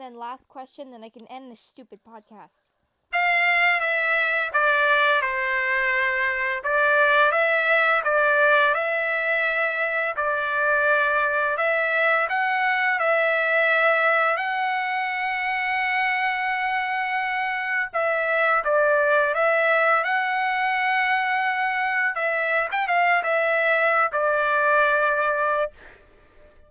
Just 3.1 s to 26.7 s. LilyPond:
\new Staff \with { instrumentName = "trumpet" } { \time 4/4 \tempo 4 = 85 f''4 e''4 d''4 c''4~ | c''4 d''4 e''4 d''4 | e''2 d''2 | e''4 fis''4 e''2 |
fis''1~ | fis''4 e''4 d''4 e''4 | fis''2. e''8. g''16 | f''8 e''4~ e''16 d''2~ d''16 | }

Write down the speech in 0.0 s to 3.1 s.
then last question, then I can end this stupid podcast.